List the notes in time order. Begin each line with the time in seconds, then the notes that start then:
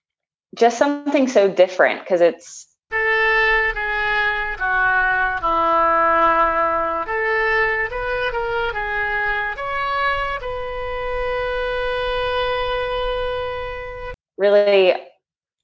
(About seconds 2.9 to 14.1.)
2.92 A4
3.74 G#4
4.58 F#4
5.41 E4
7.06 A4
7.90 B4
8.32 A#4
8.73 G#4
9.56 C#5
10.41 B4